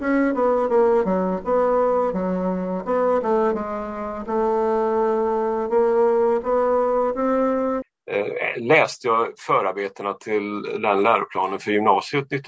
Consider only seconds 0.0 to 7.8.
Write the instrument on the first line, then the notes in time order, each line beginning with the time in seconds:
bassoon
0.00 C#4
0.34 B3
0.69 A#3
1.04 F#3
1.44 B3
2.13 F#3
2.85 B3
3.22 A3
3.53 G#3
4.26 A3
5.69 A#3
6.43 B3
7.14 C4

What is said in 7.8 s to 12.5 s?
läste jag förarbetena till den läroplanen för gymnasiet